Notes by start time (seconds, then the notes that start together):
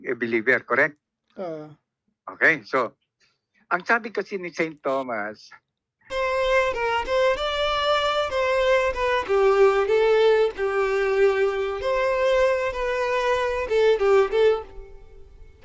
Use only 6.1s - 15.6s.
6.10 C5
6.73 A#4
7.06 C5
7.36 D5
8.30 C5
8.94 B4
9.27 G4
9.87 A4
10.56 G4
11.80 C5
12.72 B4
13.69 A4
13.99 G4
14.31 A4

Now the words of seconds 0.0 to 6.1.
a believer, correct? Uh, Okay, so, ang sabi kasi ni St. Thomas,